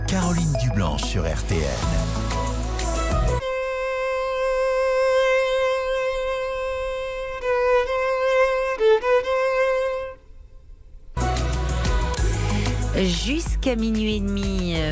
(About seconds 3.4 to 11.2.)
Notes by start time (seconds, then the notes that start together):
3.40 C5
7.41 B4
7.86 C5
8.78 A4
9.01 B4
9.23 C5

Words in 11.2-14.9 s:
Jusqu'à minuit et demi,